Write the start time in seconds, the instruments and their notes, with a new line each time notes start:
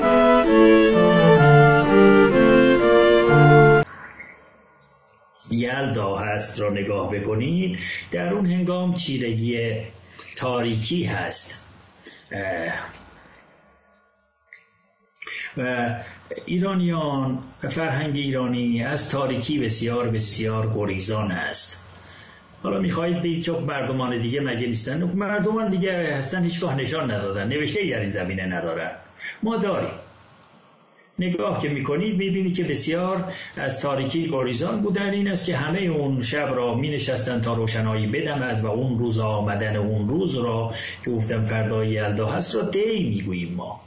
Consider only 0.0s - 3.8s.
0.00 double bass G#3, viola B3, violin B4, clarinet E5
0.43 double bass A3, viola E4, violin A4, clarinet C#5
0.92 double bass F3, viola A3, clarinet D5
1.17 double bass E3
1.36 double bass D3, viola D4, clarinet F5
1.86 double bass G3, violin G4, clarinet A#4
2.30 double bass A3, viola C4, violin F4, clarinet C5
2.78 viola A#3, double bass A#3, clarinet D5
3.26 double bass D3, clarinet F5
3.47 viola A3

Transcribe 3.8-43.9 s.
یلدا هست را نگاه بکنید در اون هنگام چیرگی تاریکی هست. و ایرانیان و فرهنگ ایرانی از تاریکی بسیار بسیار گریزان است. حالا می‌خواهید بگید چون مردمان دیگه مگه نیستن؟ مردمان دیگه هستن هیچگاه نشان ندادن نوشته در این زمینه ندارن. ما داریم. نگاه که می‌کنید می‌بینید که بسیار از تاریکی گریزان بودن. این است که همه اون شب را می نشستن تا روشنایی بدمد و اون روز آمدن اون روز را که گفتم فردای یلدا هست را دی می‌گوییم ما.